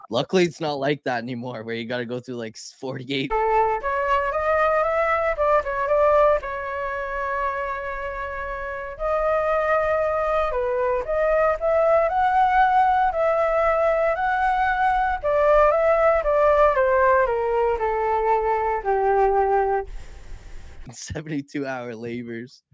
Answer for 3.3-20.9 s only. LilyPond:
\new Staff \with { instrumentName = "flute" } { \time 4/4 \tempo 4 = 116 a'4 cis''4 dis''4 e''4 | d''8 cis''8 d''4 cis''2~ | cis''2. dis''4~ | dis''2 b'4 dis''4 |
e''4 fis''2 e''4~ | e''4 fis''2 d''4 | e''4 d''4 c''4 ais'4 | a'2 g'2 | }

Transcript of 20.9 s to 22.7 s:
and seventy two hour labors.